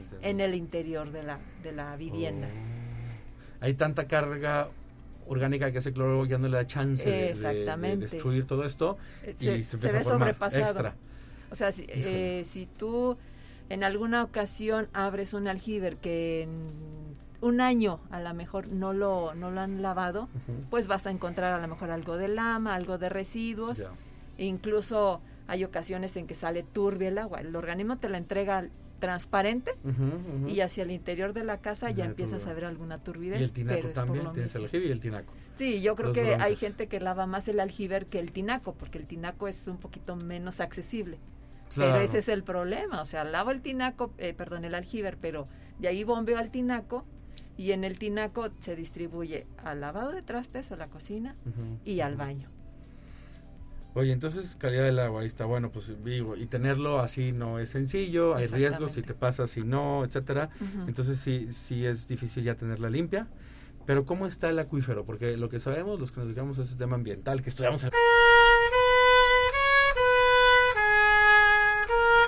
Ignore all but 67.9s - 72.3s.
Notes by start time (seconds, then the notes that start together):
67.93 A#4
68.71 B4
69.52 C#5
69.95 B4
70.75 G#4
71.89 A#4